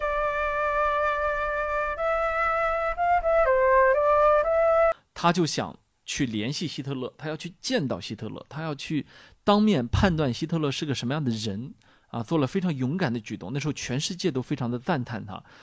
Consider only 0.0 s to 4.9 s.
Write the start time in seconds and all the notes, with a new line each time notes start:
0.00 D5
1.96 E5
2.96 F5
3.22 E5
3.45 C5
3.94 D5
4.43 E5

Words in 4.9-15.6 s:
他就想去联系希特勒，他要去见到希特勒，他要去当面判断希特勒是个什么样的人。啊，做了非常勇敢的举动。那时候全世界都非常的赞叹他，